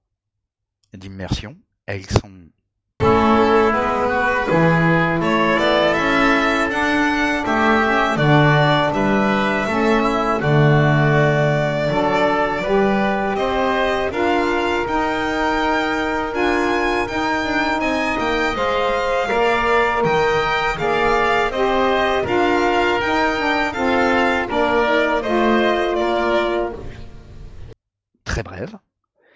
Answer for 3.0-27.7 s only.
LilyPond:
<<
  \new Staff \with { instrumentName = "violin" } { \time 4/4 \tempo 4 = 81 a'4 b'2 cis''8 d''8 | e''4 fis''4 e''4 d''4 | e''2 d''2~ | d''2 dis''4 f''4 |
g''2 gis''4 g''4 | gis''8 g''8 f''2 g''4 | f''4 dis''4 f''4 g''4 | f''4 d''4 dis''4 d''4 | }
  \new Staff \with { instrumentName = "oboe" } { \time 4/4 e'4. fis'8 gis'4 a'4~ | a'2 g'4 fis'4 | b'4 a'8 e'8 fis'2 | a'4 b'4 c''4 ais'4~ |
ais'1 | dis''2 d''4 dis''4 | d''4 c''4 ais'2 | a'4 ais'4 c''4 ais'4 | }
  \new Staff \with { instrumentName = "saxophone" } { \time 4/4 cis'4 b4 e'2~ | e'4 d'4. cis'8 d'4~ | d'4 cis'4 a2 | d'4 g'2 f'4 |
dis'2 f'4 dis'4~ | dis'4 c''4 ais'2 | gis'4 g'4 f'4 dis'8 d'8 | c'4 d'8 dis'8 f'2 | }
  \new Staff \with { instrumentName = "double bass" } { \time 4/4 a4 gis4 e4 a8 b8 | cis'4 d'4 a4 d4 | g4 a4 d2 | fis4 g4 c'4 d'4 |
dis'2 d'4 dis'8 d'8 | c'8 ais8 gis4 ais4 dis4 | ais4 c'4 d'4 dis'4 | f'4 ais4 a4 ais4 | }
>>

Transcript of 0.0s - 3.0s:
d'immersion, elles sont